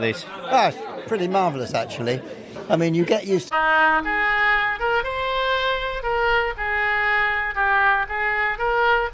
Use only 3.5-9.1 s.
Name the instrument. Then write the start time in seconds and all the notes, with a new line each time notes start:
oboe
3.51 D#4
4.04 G#4
4.79 A#4
5.03 C5
6.02 A#4
6.57 G#4
7.54 G4
8.08 G#4
8.58 A#4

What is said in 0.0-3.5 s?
this? It's pretty marvellous, actually. I mean, you get used